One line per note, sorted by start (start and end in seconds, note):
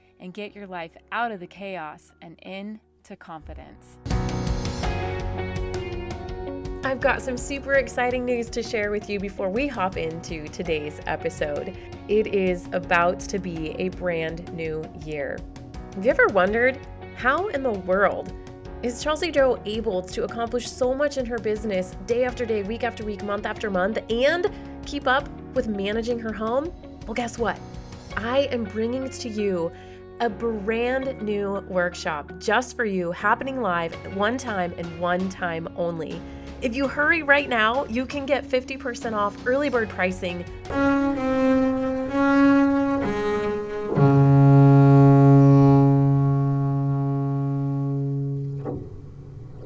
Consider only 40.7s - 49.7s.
40.70 41.15 C#4
41.15 42.08 C4
42.08 43.02 C#4
43.03 43.96 G#3
43.96 48.65 C#3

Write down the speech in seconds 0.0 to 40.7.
and get your life out of the chaos and into confidence. I've got some super exciting news to share with you before we hop into today's episode. It is about to be a brand new year. Have you ever wondered how in the world is Chelsea Joe able to accomplish so much in her business day after day, week after week, month after month, and keep up with managing her home? Well, guess what? I am bringing to you a brand new workshop just for you, happening live one time and one time only. If you hurry right now, you can get 50% off early bird pricing